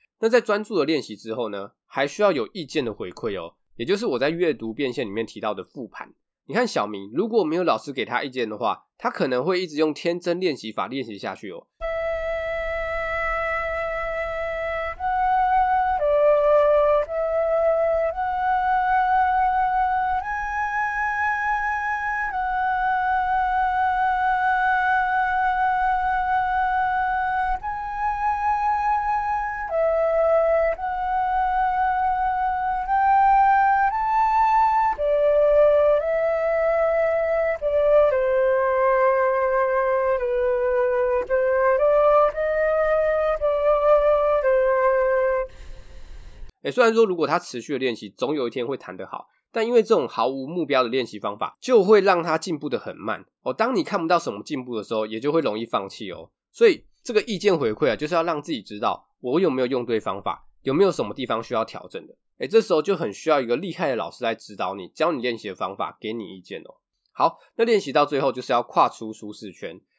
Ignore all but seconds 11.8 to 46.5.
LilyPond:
\new Staff \with { instrumentName = "flute" } { \time 4/4 \tempo 4 = 57 e''2. fis''4 | d''4 e''4 fis''2 | gis''2 fis''2~ | fis''2. gis''4~ |
gis''4 e''4 fis''2 | g''4 a''4 d''4 e''4~ | e''8 d''8 c''2 b'4 | c''8 d''8 dis''4 d''4 c''4 | }